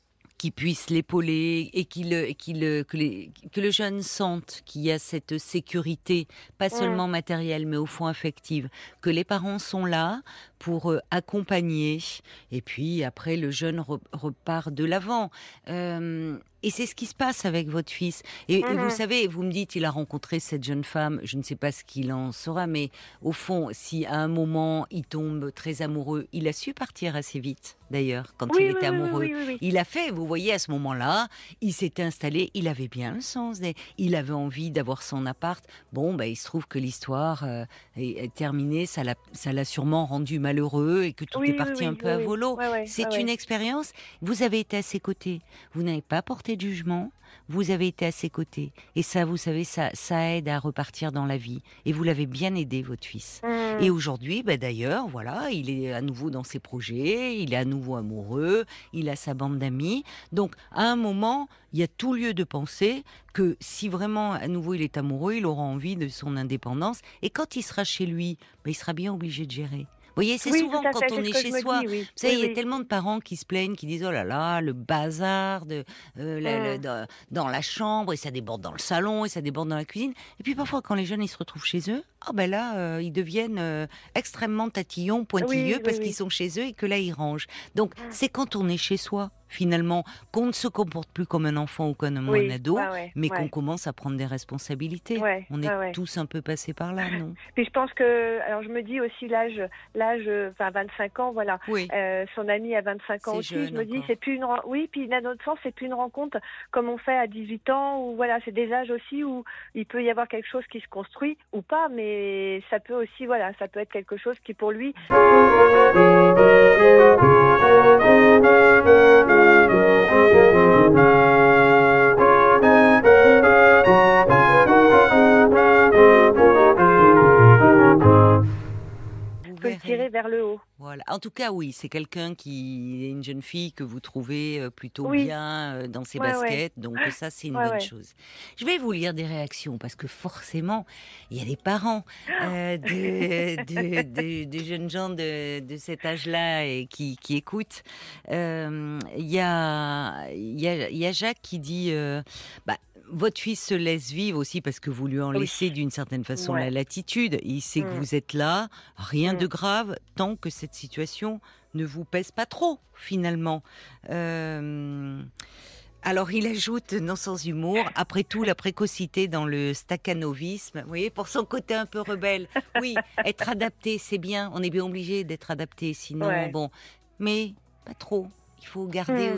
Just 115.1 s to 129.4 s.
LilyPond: <<
  \new Staff \with { instrumentName = "trumpet" } { \time 4/4 \tempo 4 = 144 cis''2. dis''4~ | dis''4 cis''2 dis''4 | f''4 fis''4 f''4 dis''4~ | dis''2 f''2~ |
f''4 cis''4 gis''4 fis''4 | f''4 ais''4 gis''4 fis''4~ | fis''4 f''4 dis''4 cis''4 | c''4 ais'2 gis'4 | }
  \new Staff \with { instrumentName = "horn" } { \time 4/4 gis'4 ais'8 c''8 cis''2 | c''4 gis'4 ais'4 gis'4~ | gis'4 ais'4 f'4 ais'4 | gis'1~ |
gis'2. cis''4~ | cis''2~ cis''8 b'8 ais'4 | gis'2~ gis'8 fis'8 f'8 g'8 | gis'2 g'4 dis'4 | }
  \new Staff \with { instrumentName = "trombone" } { \time 4/4 f'4. fis'8 gis'4 ais'4 | gis'8 fis'8 f'4 fis'4 dis'4 | cis'1 | c'8 ais8 c'4 cis'2~ |
cis'4 f'4 dis'4 ais'4 | gis'4 fis'4 f'4 fis'8 f'8 | dis'4 cis'4 c'4 cis'8 dis'8 | f'2 dis'8 cis'8 c'4 | }
  \new Staff \with { instrumentName = "tuba" } { \time 4/4 cis'8 c'8 ais4 f4 fis4 | gis4 cis4 ais4 c'4 | cis'4 ais4 gis4 fis4 | gis8 fis8 f8 dis8 cis2~ |
cis4 cis'4 c'4 ais8 c'8 | cis'4 fis4 cis4 dis'8 cis'8 | c'4 cis'4 gis4 ais4 | f8 dis8 cis8 ais,8 dis4 gis,4 | }
>>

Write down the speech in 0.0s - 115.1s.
qui puisse l'épauler et qu'il qu'il que, les, que le jeune sente qu'il y a cette sécurité, pas seulement matérielle mais au fond affective, que les parents sont là pour euh, accompagner et puis après le jeune repart de l'avant. Euh, et c'est ce qui se passe avec votre fils. Et, vous mhm. savez, vous me dites, il a rencontré cette jeune femme, je ne sais pas ce qu'il en saura, mais au fond, si à un moment il tombe très amoureux, il a su partir assez vite, d'ailleurs, quand il était amoureux. il a fait, vous voyez, à ce moment-là, il s'était installé, il avait bien le sens, il avait envie d'avoir son appart. Bon, bah, il se trouve que l'histoire euh, est, terminée, ça l'a sûrement rendu malheureux et que tout est parti un peu à volo. C'est une expérience, vous avez été à ses côtés, vous n'avez pas porté de jugement, vous avez été à ses côtés. Et ça, vous savez, ça, ça aide à repartir dans la vie. Et vous l'avez bien aidé, votre fils. Mm. Et aujourd'hui, bah, d'ailleurs, voilà, il est à nouveau dans ses projets, il est à nouveau amoureux, il a sa bande d'amis. Donc, à un moment, il y a tout lieu de penser que si vraiment à nouveau il est amoureux, il aura envie de son indépendance. Et quand il sera chez lui, bah, il sera bien obligé de gérer. Vous voyez, c'est souvent quand on est chez soi. Vous savez, il y a tellement de parents qui se plaignent, qui disent oh là là, le bazar de, euh, dans la chambre et ça déborde dans le salon et ça déborde dans la cuisine. Et puis parfois, quand les jeunes ils se retrouvent chez eux, ah ben là, euh, ils deviennent euh, extrêmement tatillons, pointilleux parce qu'ils sont chez eux et que là ils rangent. Donc mm. c'est quand on est chez soi finalement qu'on ne se comporte plus comme un enfant ou comme un ado, mais qu'on commence à prendre des responsabilités. on est tous un peu passés par là, non Puis je pense que, alors je me dis aussi l'âge, l'âge, enfin 25 ans, voilà. Euh, son ami a 25 ans aussi. je me dis c'est plus une, oui, puis d'un autre sens c'est plus une rencontre comme on fait à 18 ans ou voilà, c'est des âges aussi où il peut y avoir quelque chose qui se construit ou pas, mais ça peut aussi, voilà, ça peut être quelque chose qui pour lui